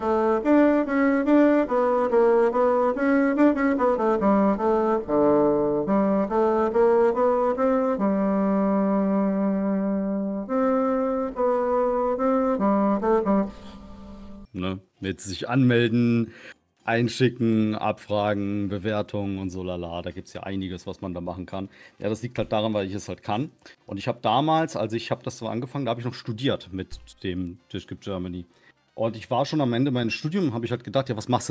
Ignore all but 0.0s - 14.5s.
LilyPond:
\new Staff \with { instrumentName = "bassoon" } { \time 4/4 \tempo 4 = 143 a4 d'4 cis'4 d'4 | b4 ais4 b4 cis'4 | d'8 cis'8 b8 a8 g4 a4 | d2 g4 a4 |
ais4 b4 c'4 g4~ | g1~ | g4 c'2 b4~ | b4 c'4 g4 a8 g8 | }